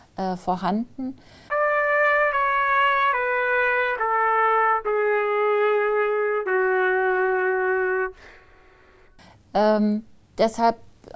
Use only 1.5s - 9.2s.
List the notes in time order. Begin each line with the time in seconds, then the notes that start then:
1.50 D5
2.32 C#5
3.13 B4
3.99 A4
4.84 G#4
6.46 F#4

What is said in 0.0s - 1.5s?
äh, vorhanden.